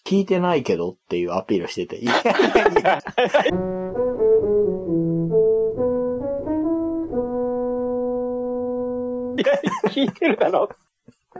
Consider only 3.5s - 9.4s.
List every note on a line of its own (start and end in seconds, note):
3.50 3.94 F#3
3.94 4.16 B3
4.17 4.40 A3
4.41 4.64 G#3
4.64 4.85 F#3
4.85 5.30 E3
5.30 5.75 A3
5.76 6.20 B3
6.20 6.42 C#4
6.45 6.63 D#4
6.63 7.08 E4
7.12 9.37 B3